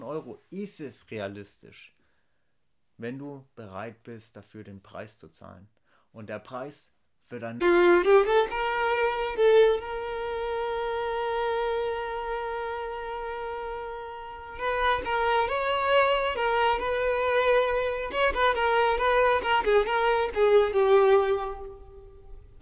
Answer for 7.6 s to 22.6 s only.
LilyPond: \new Staff \with { instrumentName = "violin" } { \time 4/4 \tempo 4 = 137 f'4 g'8 a'8 ais'2 | a'4 ais'2.~ | ais'1~ | ais'1 |
b'4 ais'4 cis''2 | ais'4 b'2. | cis''8 b'8 ais'4 b'4 ais'8 gis'8 | ais'4 gis'4 g'2 | }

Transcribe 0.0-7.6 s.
Euro, ist es realistisch. Wenn du bereit bist, dafür den Preis zu zahlen. Und der Preis für dein